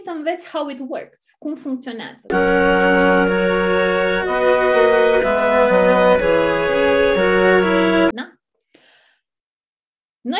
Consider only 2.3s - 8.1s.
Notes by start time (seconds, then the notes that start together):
2.30 F#3 C#4 A#4 F#5
3.27 F#4 C#5
4.25 B3 B4 D#5
4.73 A#3
5.22 G#3 B3 E5
5.69 F#3 D#5
6.19 E3 G#4 C#5
6.67 C#3
7.14 F#3 F#4 A#4
7.62 E4